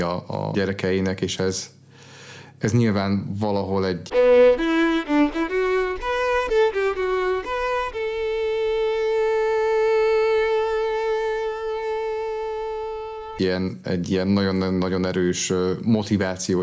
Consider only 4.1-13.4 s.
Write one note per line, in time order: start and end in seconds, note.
4.13 4.58 B3
4.58 5.05 E4
5.06 5.30 D4
5.33 5.49 E4
5.49 5.96 F#4
6.01 6.48 B4
6.48 6.72 A4
6.73 6.96 G4
6.96 7.43 F#4
7.44 7.92 B4
7.92 13.39 A4